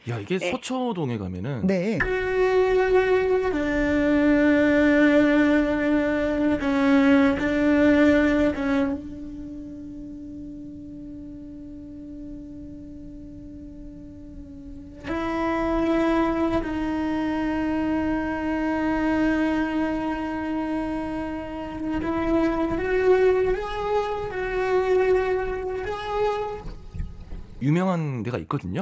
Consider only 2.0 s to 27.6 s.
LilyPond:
\new Staff \with { instrumentName = "cello" } { \time 4/4 \tempo 4 = 78 fis'2 d'2~ | d'2 cis'4 d'4~ | d'8 cis'8 d'2.~ | d'1~ |
d'4 e'2 dis'4~ | dis'1~ | dis'2 e'4 fis'4 | gis'4 fis'2 gis'4 | }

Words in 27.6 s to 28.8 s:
유명한 데가 있거든요.